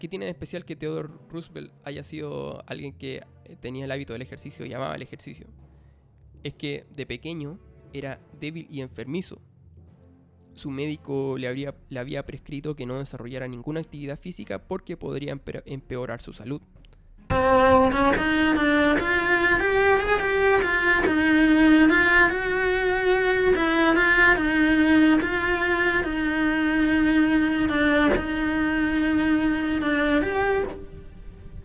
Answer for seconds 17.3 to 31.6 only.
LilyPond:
\new Staff \with { instrumentName = "cello" } { \time 4/4 \tempo 4 = 144 c'4. cis'8 dis'4 d'4 | f'4. g'4 gis'8 g'4 | f'4 dis'2 f'4 | fis'2. e'4 |
f'4 dis'2 f'4~ | f'4 dis'2.~ | dis'4 d'4 dis'2~ | dis'2 d'4 g'4 | }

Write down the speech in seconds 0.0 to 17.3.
¿qué tiene de especial que Theodore Roosevelt haya sido alguien que eh, tenía el hábito del ejercicio y llamaba el ejercicio? Es que de pequeño era débil y enfermizo. Su médico le había prescrito que no desarrollara ninguna actividad física porque podría empeorar su salud.